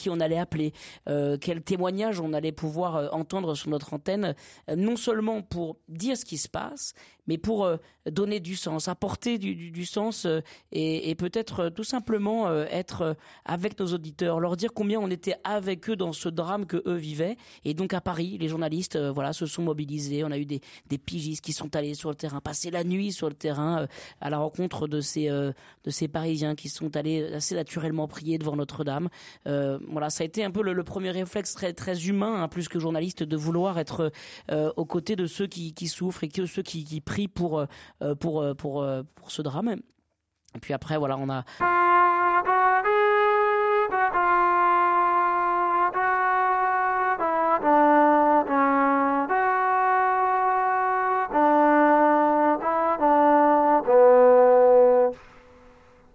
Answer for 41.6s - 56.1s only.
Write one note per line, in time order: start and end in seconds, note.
41.60 42.44 F4
42.45 42.84 F#4
42.84 43.89 G#4
43.91 44.12 F#4
44.13 45.93 F4
45.93 47.19 F#4
47.19 47.61 E4
47.61 48.46 D4
48.46 49.28 C#4
49.28 51.29 F#4
51.32 52.59 D4
52.61 52.99 E4
52.99 53.83 D4
53.85 55.12 B3